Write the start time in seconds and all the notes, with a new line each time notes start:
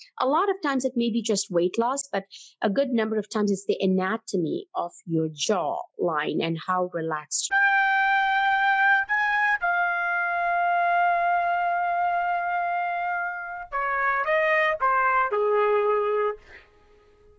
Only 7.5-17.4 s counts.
7.50 G5
9.07 G#5
9.60 F5
13.71 C#5
14.24 D#5
14.80 C5
15.31 G#4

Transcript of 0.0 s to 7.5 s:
A lot of times it may be just weight loss, but a good number of times it's the anatomy of your jaw line and how relaxed